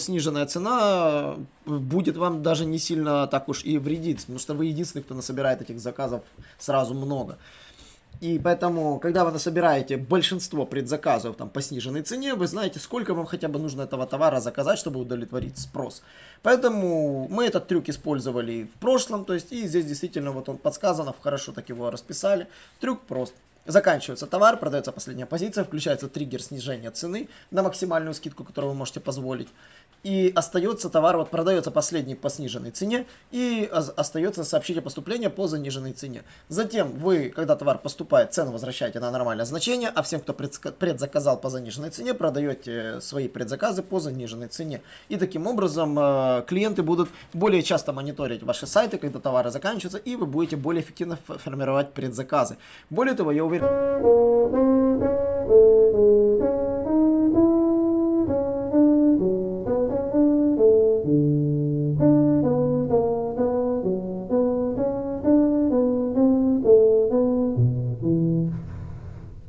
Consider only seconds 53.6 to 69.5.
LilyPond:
\new Staff \with { instrumentName = "tuba" } { \time 4/4 \tempo 4 = 129 cis'4 ais4 c'4 cis'4 | a4 gis4 cis'4 dis'4 | e'2 cis'4 d'4 | fis4 b8 cis'8 d'4 a4 |
d2 d'4 b4 | ais4 b4 fis4 b4 | cis'4 d'4 b4 c'4 | a4 b4 b,4 e4 | }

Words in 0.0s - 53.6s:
сниженная цена будет вам даже не сильно так уж и вредить, потому что вы единственный, кто насобирает этих заказов сразу много. И поэтому, когда вы насобираете большинство предзаказов там, по сниженной цене, вы знаете, сколько вам хотя бы нужно этого товара заказать, чтобы удовлетворить спрос. Поэтому мы этот трюк использовали в прошлом, то есть и здесь действительно вот он подсказано, хорошо так его расписали. Трюк прост. Заканчивается товар, продается последняя позиция, включается триггер снижения цены на максимальную скидку, которую вы можете позволить и остается товар, вот продается последний по сниженной цене, и остается сообщить о поступлении по заниженной цене. Затем вы, когда товар поступает, цену возвращаете на нормальное значение, а всем, кто предзаказал по заниженной цене, продаете свои предзаказы по заниженной цене. И таким образом э, клиенты будут более часто мониторить ваши сайты, когда товары заканчиваются, и вы будете более эффективно формировать предзаказы. Более того, я уверен,